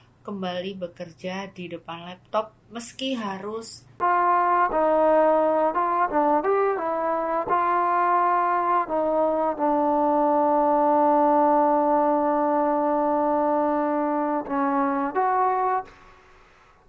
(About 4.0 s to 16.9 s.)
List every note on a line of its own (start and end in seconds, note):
4.00 4.70 F4
4.71 5.74 D#4
5.74 6.09 F4
6.09 6.43 D4
6.43 6.77 G4
6.77 7.47 E4
7.49 8.87 F4
8.87 9.57 D#4
9.57 14.45 D4
14.46 15.14 C#4
15.14 15.84 F#4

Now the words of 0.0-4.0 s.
kembali bekerja di depan laptop meski harus